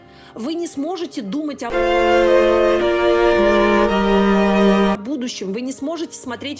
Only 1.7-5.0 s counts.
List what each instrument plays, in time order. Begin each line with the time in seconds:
1.70 cello A3, viola F4, violin C5 F5
2.26 violin D#5
2.80 cello A#3, violin A#4 D5
3.36 cello G#3
3.88 cello G3, viola G4, violin D#5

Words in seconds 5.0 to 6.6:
будущем, вы не сможете смотреть